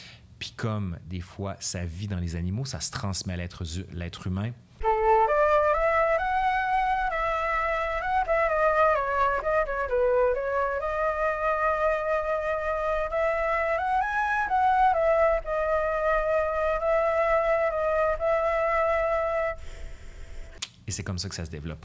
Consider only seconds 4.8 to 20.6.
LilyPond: \new Staff \with { instrumentName = "flute" } { \time 4/4 \tempo 4 = 130 a'4 d''4 e''4 fis''4~ | fis''4 e''2 fis''8 e''8 | dis''4 cis''4 dis''8 cis''8 b'4 | cis''4 dis''2.~ |
dis''2 e''4. fis''8 | gis''4 fis''4 e''4 dis''4~ | dis''2 e''2 | dis''4 e''2. | }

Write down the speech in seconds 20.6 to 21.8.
Et c'est comme ça que ça se développe.